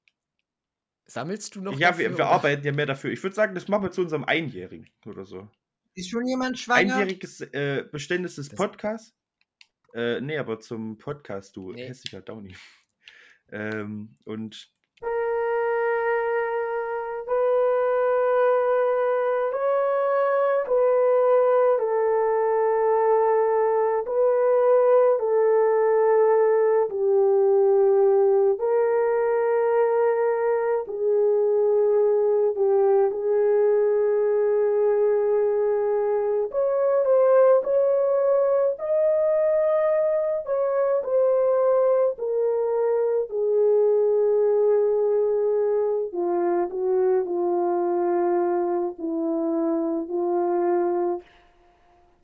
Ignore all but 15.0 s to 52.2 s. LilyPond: \new Staff \with { instrumentName = "horn" } { \time 4/4 \tempo 4 = 53 ais'2 b'2 | cis''4 b'4 a'2 | b'4 a'4. g'4. | ais'2 gis'4. g'8 |
gis'2. cis''8 c''8 | cis''4 dis''4. cis''8 c''4 | ais'4 gis'2~ gis'8 f'8 | fis'8 f'4. e'4 f'4 | }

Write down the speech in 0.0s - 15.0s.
Sammelst du noch? ja, dafür, wir, wir arbeiten ja mehr dafür. Ich würde sagen, das machen wir zu unserem Einjährigen oder so. Ist schon jemand schwanger? Einjähriges äh, Beständnis des Podcasts. Äh, nee, aber zum Podcast, du Nee. hässlicher Downy. Ähm, und